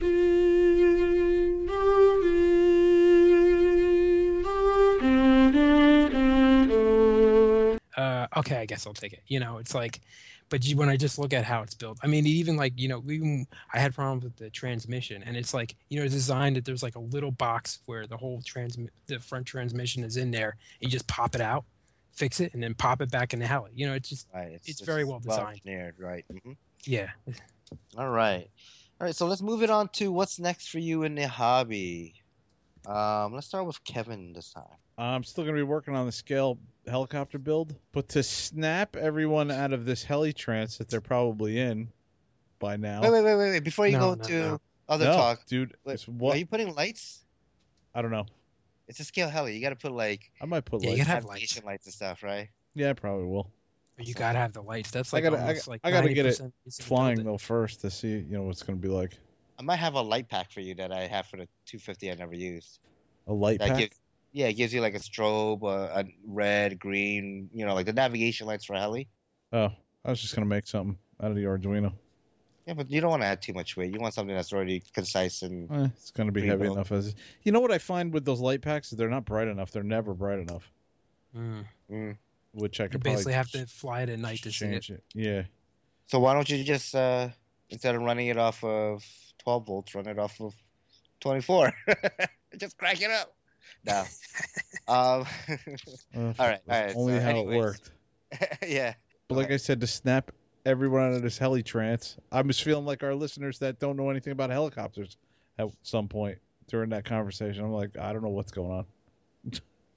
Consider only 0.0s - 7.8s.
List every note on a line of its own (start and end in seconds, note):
0.01 1.67 F4
1.67 2.22 G4
2.22 4.43 F4
4.43 4.99 G4
5.00 5.53 C4
5.53 6.08 D4
6.12 6.68 C4
6.68 7.78 A3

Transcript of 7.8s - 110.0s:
uh, okay, I guess I'll take it. You know, it's like, but you, when I just look at how it's built, I mean, even like you know, even I had problems with the transmission, and it's like you know, designed that there's like a little box where the whole transmit, the front transmission is in there. And you just pop it out, fix it, and then pop it back in the heli. You know, it's just right, it's very well designed. engineered, right? hmm yeah. All right, all right. So let's move it on to what's next for you in the hobby. Um, let's start with Kevin this time. I'm still going to be working on the scale helicopter build, but to snap everyone out of this heli trance that they're probably in by now. Wait, wait, wait, wait, wait. Before you No, go no, to no. other no, talk, dude. wait, what are you putting lights? I don't know. It's a scale heli. You got to put like I might put Yeah, you lights. gotta have navigation lights and stuff, right? Yeah, I probably will. You gotta have the lights. That's I like gotta- I- like I gotta get it 90% reason to Flying build though first to see you know what it's going to be like. I might have a light pack for you that I have for the 250 I never used. A light That pack. gives, yeah, it gives you like a strobe, uh, a red, green, you know, like the navigation lights for heli. oh, I was just going to make something out of the Arduino. Yeah, but you don't want to add too much weight. You want something that's already concise and Eh, it's going to be heavy well. enough as. You know what I find with those light packs? They're not bright enough. They're never bright enough. Mm. mm. Which I You basically have to fly it at night to see it. change it. Yeah. So why don't you just uh, instead of running it off of 12 volts, run it off of 24? just crank it up. No. um, Uh, All right, all right, Only so how anyways. it worked. yeah. But like I said, to snap everyone out of this heli trance, I was feeling like our listeners that don't know anything about helicopters at some point during that conversation. I'm like, I don't know what's going on.